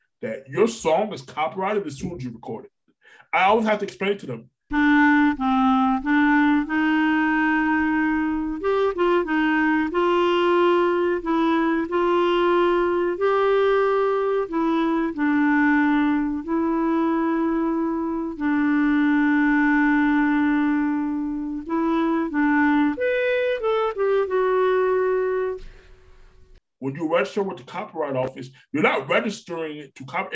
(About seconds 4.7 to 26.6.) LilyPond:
\new Staff \with { instrumentName = "clarinet" } { \time 4/4 \tempo 4 = 92 d'4 c'4 d'4 dis'4~ | dis'2 g'8 f'8 dis'4 | f'2 e'4 f'4~ | f'4 g'2 e'4 |
d'2 e'2~ | e'4 d'2.~ | d'2 e'4 d'4 | b'4 a'8 g'8 fis'2 | }